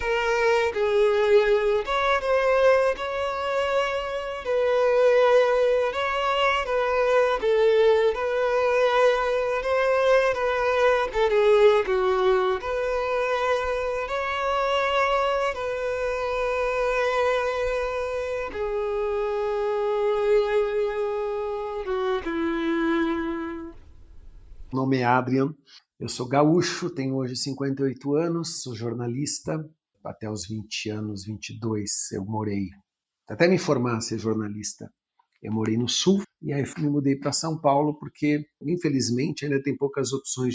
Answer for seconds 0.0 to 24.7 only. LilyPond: \new Staff \with { instrumentName = "violin" } { \time 4/4 \tempo 4 = 81 ais'4 gis'4. cis''8 c''4 | cis''2 b'2 | cis''4 b'4 a'4 b'4~ | b'4 c''4 b'4 a'16 gis'8. |
fis'4 b'2 cis''4~ | cis''4 b'2.~ | b'4 gis'2.~ | gis'4. fis'8 e'2 | }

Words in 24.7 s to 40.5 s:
nome é Adrian, eu sou gaúcho, tenho hoje 58 anos, sou jornalista. Até os 20 anos, 22, eu morei, até me formar ser jornalista, eu morei no Sul e aí me mudei para São Paulo porque, infelizmente, ainda tem poucas opções